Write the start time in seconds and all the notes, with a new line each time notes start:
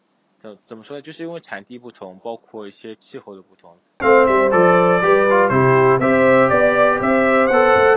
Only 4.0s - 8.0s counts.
4.00 A3 C4 C5 F5
4.26 G3 E5
4.51 F3 A4 D5
5.02 G3 G4 B4
5.30 F4
5.48 C3 E4 G4 C5
5.99 C4 G4 C5 E5
6.49 B3 D5
6.99 C4 C5 E5
7.47 B3 A4 F#5
7.75 A3